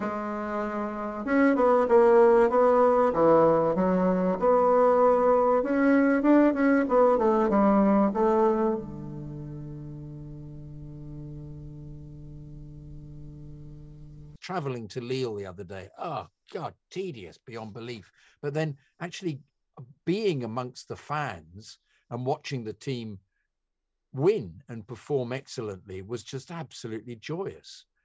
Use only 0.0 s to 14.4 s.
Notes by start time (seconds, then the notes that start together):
0.00 G#3
1.25 C#4
1.55 B3
1.88 A#3
2.49 B3
3.13 E3
3.75 F#3
4.39 B3
5.62 C#4
6.22 D4
6.53 C#4
6.88 B3
7.17 A3
7.49 G3
8.13 A3
8.75 D3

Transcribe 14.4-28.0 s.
Traveling to Lille the other day, oh God, tedious beyond belief. But then actually being amongst the fans and watching the team win and perform excellently was just absolutely joyous.